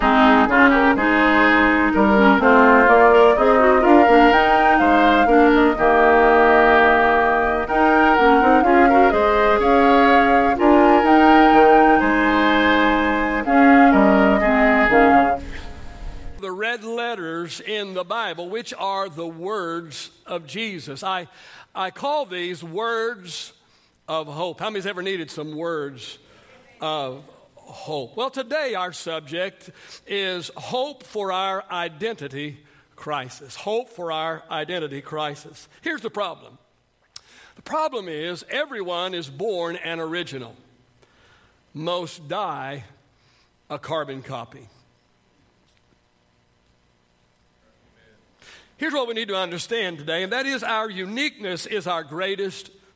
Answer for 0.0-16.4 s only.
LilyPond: <<
  \new Staff \with { instrumentName = "flute" } { \time 4/4 \tempo 4 = 125 gis'4. ais'8 c''2 | ais'4 c''4 d''4 dis''4 | f''4 g''4 f''4. dis''8~ | dis''1 |
g''4 fis''4 f''4 dis''4 | f''2 gis''4 g''4~ | g''4 gis''2. | f''4 dis''2 f''4 | }
  \new Staff \with { instrumentName = "oboe" } { \time 4/4 dis'4 f'8 g'8 gis'2 | ais'4 f'2 dis'4 | ais'2 c''4 ais'4 | g'1 |
ais'2 gis'8 ais'8 c''4 | cis''2 ais'2~ | ais'4 c''2. | gis'4 ais'4 gis'2 | }
  \new Staff \with { instrumentName = "clarinet" } { \time 4/4 c'4 cis'4 dis'2~ | dis'8 cis'8 c'4 ais8 ais'8 gis'8 fis'8 | f'8 d'8 dis'2 d'4 | ais1 |
dis'4 cis'8 dis'8 f'8 fis'8 gis'4~ | gis'2 f'4 dis'4~ | dis'1 | cis'2 c'4 cis'4 | }
  \new Staff \with { instrumentName = "bassoon" } { \time 4/4 gis4 cis4 gis2 | g4 a4 ais4 c'4 | d'8 ais8 dis'4 gis4 ais4 | dis1 |
dis'4 ais8 c'8 cis'4 gis4 | cis'2 d'4 dis'4 | dis4 gis2. | cis'4 g4 gis4 dis8 cis8 | }
>>